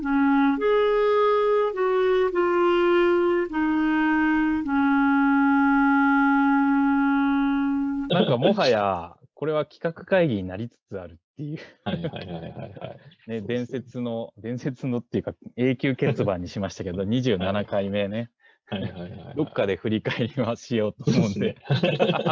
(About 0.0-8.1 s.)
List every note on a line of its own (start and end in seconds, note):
0.00 0.58 C#4
0.58 1.73 G#4
1.73 2.30 F#4
2.31 3.47 F4
3.50 4.63 D#4
4.63 8.09 C#4